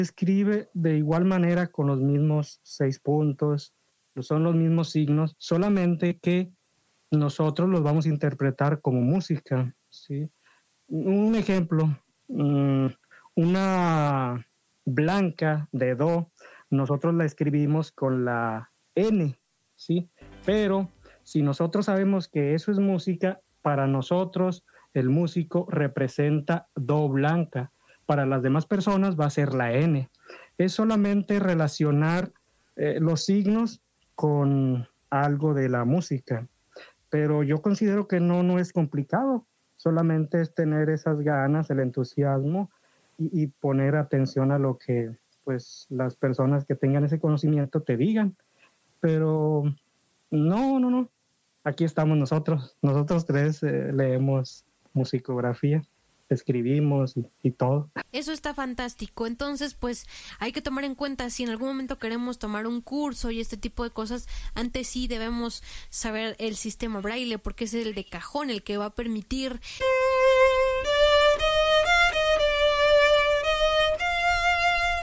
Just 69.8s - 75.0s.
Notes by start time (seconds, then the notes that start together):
69.80 C5
70.84 D5
71.39 D#5
71.85 F5
72.12 D#5
72.38 D5
73.43 D#5
73.99 F5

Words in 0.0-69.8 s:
escribe de igual manera con los mismos seis puntos, son los mismos signos, solamente que nosotros los vamos a interpretar como música. ¿sí? Un ejemplo, mm, una blanca de do, nosotros la escribimos con la N, ¿sí? Pero si nosotros sabemos que eso es música, para nosotros el músico representa do blanca para las demás personas va a ser la N. Es solamente relacionar eh, los signos con algo de la música. Pero yo considero que no, no es complicado, solamente es tener esas ganas, el entusiasmo y, poner atención a lo que pues las personas que tengan ese conocimiento te digan. Pero no, no, no. Aquí estamos nosotros. Nosotros tres eh, leemos musicografía escribimos y, todo. Eso está fantástico. Entonces, pues hay que tomar en cuenta si en algún momento queremos tomar un curso y este tipo de cosas, antes sí debemos saber el sistema braille porque es el de cajón el que va a permitir